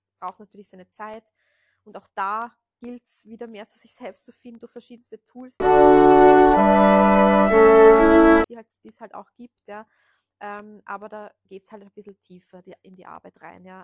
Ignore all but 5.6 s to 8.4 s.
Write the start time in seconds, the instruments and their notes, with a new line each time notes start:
5.60 bassoon D3, trombone D4, viola F#4, flute F#5
6.53 bassoon G3, viola B4, flute E5
7.49 bassoon A3, trombone C#4, viola A4
7.98 viola E4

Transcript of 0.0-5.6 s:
braucht natürlich seine Zeit. Und auch da gilt es wieder mehr zu sich selbst zu finden durch verschiedenste Tools,